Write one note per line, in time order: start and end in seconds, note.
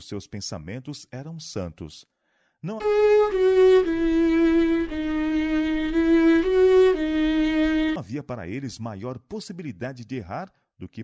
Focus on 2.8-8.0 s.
2.80 3.31 G#4
3.31 3.83 F#4
3.83 4.87 E4
4.90 5.93 D#4
5.93 6.43 E4
6.43 6.94 F#4
6.94 7.96 D#4